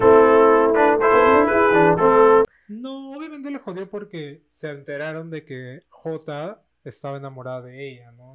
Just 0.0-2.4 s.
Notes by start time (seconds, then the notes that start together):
0.00 A3 C4 E4 A4
0.74 D4 B4
1.00 E4 A4 C5
1.13 B3
1.25 C4
1.33 D4
1.46 E4 G#4 B4
1.70 E3 D4
1.96 A3 C4 A4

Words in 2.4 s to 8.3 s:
No, obviamente le jodió porque se enteraron de que J estaba enamorada de ella, ¿no?